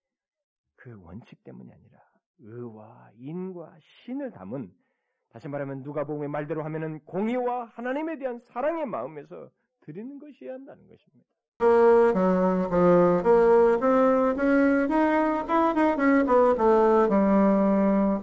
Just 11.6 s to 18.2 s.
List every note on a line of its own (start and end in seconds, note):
11.60 12.13 A#3
12.13 12.68 F#3
12.70 13.23 F3
13.23 13.78 A#3
13.80 14.35 C4
14.35 14.88 C#4
14.88 15.43 D#4
15.48 15.74 E4
15.74 15.96 D#4
15.96 16.24 C#4
16.26 16.54 B3
16.57 17.08 A3
17.08 18.19 G3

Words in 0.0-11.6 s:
그 원칙 때문이 아니라 의와 인과 신을 담은 다시 말하면 누가복음의 말대로 하면은 공의와 하나님에 대한 사랑의 마음에서 드리는 것이어야 한다는 것입니다.